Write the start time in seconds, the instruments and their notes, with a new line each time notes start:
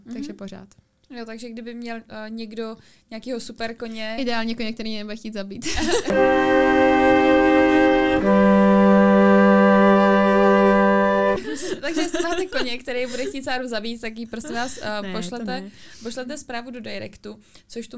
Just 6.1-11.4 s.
6.10 double bass C4, cello D#4, saxophone G4, clarinet C5
8.18 double bass G3, cello G4, saxophone B4, clarinet D5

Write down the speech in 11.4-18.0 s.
takže jestli máte koně, který bude chtít Sáru zabít, tak ji prosím vás uh, ne, pošlete, pošlete zprávu do directu, což tu